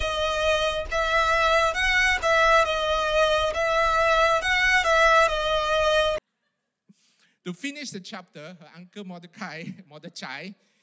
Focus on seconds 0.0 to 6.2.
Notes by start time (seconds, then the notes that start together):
0.00 D#5
0.91 E5
1.74 F#5
2.22 E5
2.65 D#5
3.54 E5
4.41 F#5
4.83 E5
5.28 D#5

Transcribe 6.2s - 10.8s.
to finish the chapter, her uncle Mordecai, Mordecai,